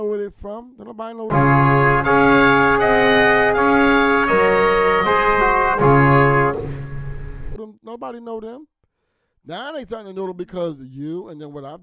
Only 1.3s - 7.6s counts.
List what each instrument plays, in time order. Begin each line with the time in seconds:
1.30 double bass C#3, trombone F4, trumpet G#4, oboe C#5
2.03 double bass C#4, trombone G#4, trumpet C#5, oboe F5
2.79 double bass C4, trumpet D#5, oboe F#5
3.53 double bass C#4, trumpet C#5, oboe F5
4.27 double bass F#3, trombone A#4, oboe D#5
5.05 double bass G#3, trombone G#4, trumpet C5
5.39 trombone F#4
5.79 double bass C#3, trombone F4, trumpet G#4, oboe C#5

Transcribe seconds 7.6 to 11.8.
them. Nobody know them. Now they starting to know them because of you. And then what I've